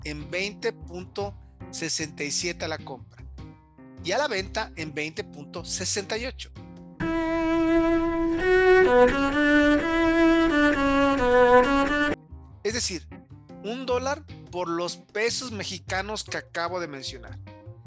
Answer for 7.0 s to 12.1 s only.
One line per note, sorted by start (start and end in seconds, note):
7.00 8.39 E4
8.40 8.85 F#4
8.85 9.08 B3
9.11 9.33 C#4
9.33 9.79 D4
9.81 10.50 E4
10.50 10.73 D4
10.74 11.18 C#4
11.18 11.64 B3
11.64 11.87 C#4
11.88 12.11 D4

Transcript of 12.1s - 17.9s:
Es decir, un dólar por los pesos mexicanos que acabo de mencionar.